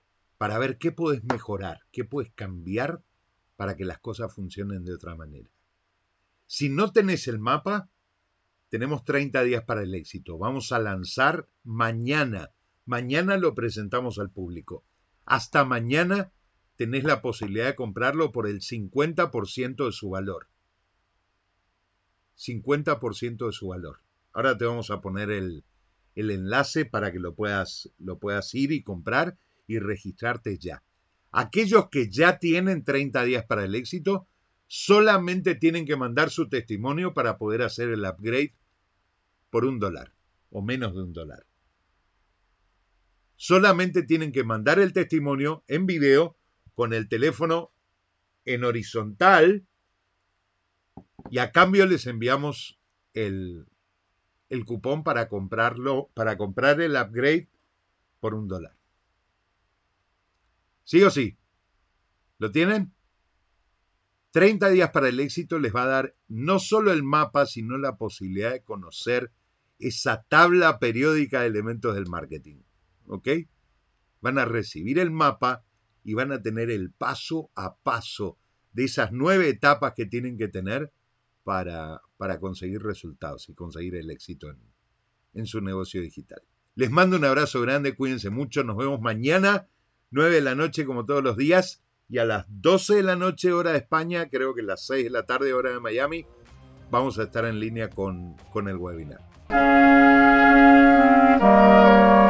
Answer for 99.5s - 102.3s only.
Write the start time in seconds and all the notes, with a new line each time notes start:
99.50 C#3 C#4 G#4 F5
100.47 C#4
100.95 C4
101.39 G3 A#3 A#4 D#5
101.84 C#5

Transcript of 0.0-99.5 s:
para ver qué puedes mejorar, qué puedes cambiar para que las cosas funcionen de otra manera. Si no tenés el mapa, tenemos 30 días para el éxito. Vamos a lanzar mañana. Mañana lo presentamos al público. Hasta mañana tenés la posibilidad de comprarlo por el 50% de su valor. 50% de su valor. Ahora te vamos a poner el, el enlace para que lo puedas, lo puedas ir y comprar y registrarte ya. Aquellos que ya tienen 30 días para el éxito solamente tienen que mandar su testimonio para poder hacer el upgrade por un dólar o menos de un dólar. Solamente tienen que mandar el testimonio en video con el teléfono en horizontal y a cambio les enviamos el, el cupón para comprarlo, para comprar el upgrade por un dólar. ¿Sí o sí? ¿Lo tienen? 30 días para el éxito les va a dar no solo el mapa, sino la posibilidad de conocer esa tabla periódica de elementos del marketing. ¿Ok? Van a recibir el mapa y van a tener el paso a paso de esas nueve etapas que tienen que tener para, para conseguir resultados y conseguir el éxito en, en su negocio digital. Les mando un abrazo grande, cuídense mucho, nos vemos mañana 9 de la noche como todos los días y a las 12 de la noche hora de España, creo que a las 6 de la tarde hora de Miami, vamos a estar en línea con, con el webinar.